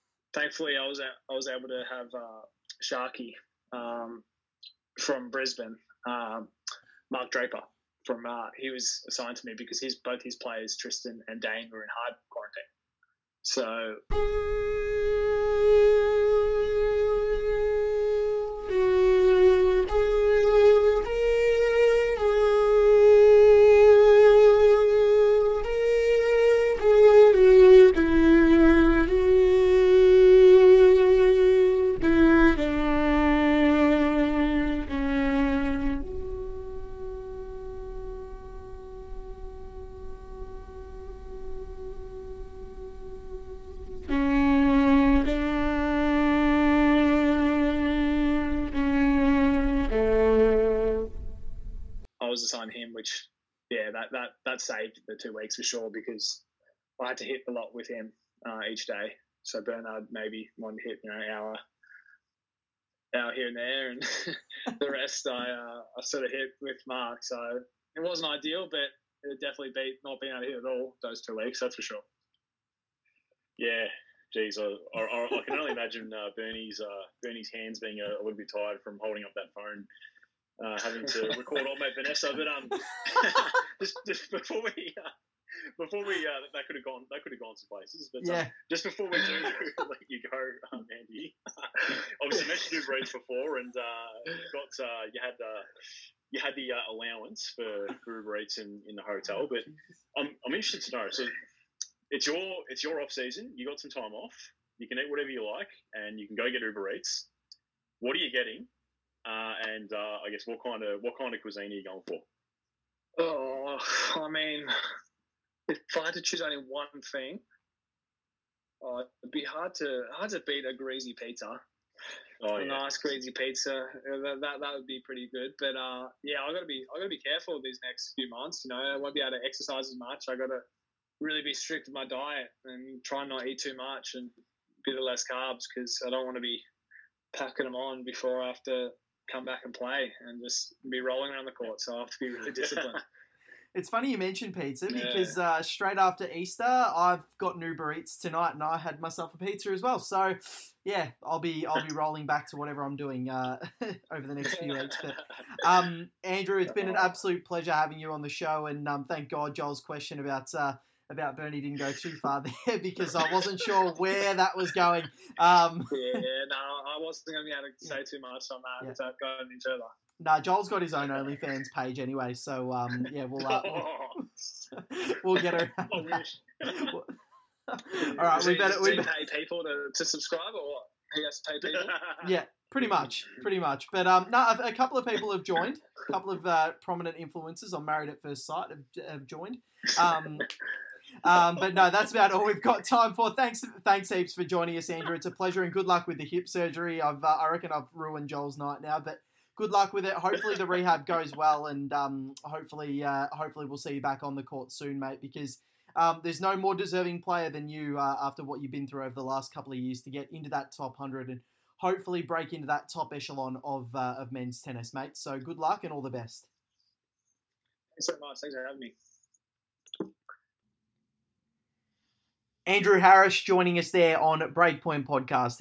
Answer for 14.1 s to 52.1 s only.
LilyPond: \new Staff \with { instrumentName = "viola" } { \time 4/4 \tempo 4 = 52 gis'1 | fis'4 gis'4 ais'4 gis'4~ | gis'2 ais'4 gis'8 fis'8 | e'4 fis'2~ fis'8 e'8 |
d'2 cis'4 fis'4~ | fis'1~ | fis'2 cis'4 d'4~ | d'2 cis'4 a4 | }